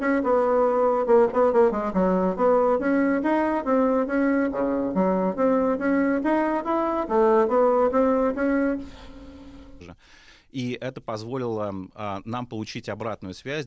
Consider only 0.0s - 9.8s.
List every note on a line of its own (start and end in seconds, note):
0.00 0.21 C#4
0.23 1.06 B3
1.06 1.27 A#3
1.33 1.52 B3
1.52 1.71 A#3
1.71 1.92 G#3
1.93 2.36 F#3
2.36 2.79 B3
2.79 3.22 C#4
3.22 3.64 D#4
3.64 4.07 C4
4.07 4.49 C#4
4.51 4.94 C#3
4.94 5.36 F#3
5.36 5.78 C4
5.78 6.21 C#4
6.23 6.64 D#4
6.64 7.07 E4
7.08 7.47 A3
7.47 7.90 B3
7.91 8.34 C4
8.35 8.78 C#4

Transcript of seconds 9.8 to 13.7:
же. И это позволило а, нам получить обратную связь.